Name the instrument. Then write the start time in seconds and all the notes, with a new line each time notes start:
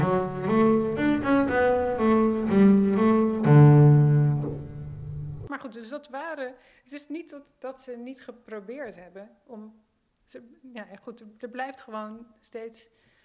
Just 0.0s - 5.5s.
double bass
0.00 F#3
0.48 A3
0.97 D4
1.23 C#4
1.49 B3
1.98 A3
2.48 G3
2.97 A3
3.45 D3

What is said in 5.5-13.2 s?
Maar goed, dus dat waren. Het is niet dat, dat ze niet geprobeerd hebben om. Ze, ja, goed, er blijft gewoon steeds